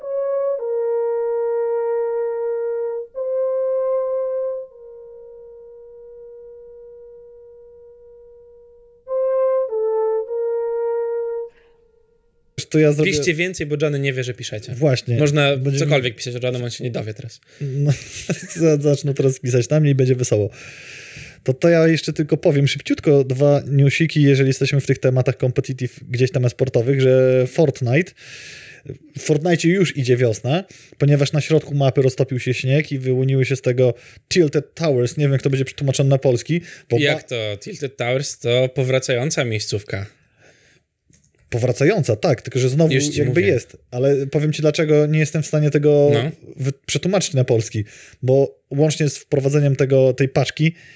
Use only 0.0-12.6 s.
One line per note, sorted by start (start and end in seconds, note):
0.00 0.59 C#5
0.59 3.09 A#4
3.14 4.70 C5
4.70 9.07 A#4
9.07 9.69 C5
9.69 10.27 A4
10.27 11.52 A#4